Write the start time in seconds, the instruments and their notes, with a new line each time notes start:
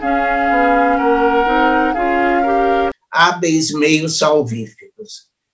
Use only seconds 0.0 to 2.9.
0.00 bassoon C#4, clarinet C#4, oboe G#4, flute F5
0.49 bassoon B3
0.97 bassoon A#3, oboe A#4, flute F#5
1.45 bassoon C4, clarinet D#4
1.93 bassoon C#4, clarinet F4, oboe G#4, flute F5
2.42 clarinet G4, oboe A#4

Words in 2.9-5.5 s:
hábeis meios salvíficos.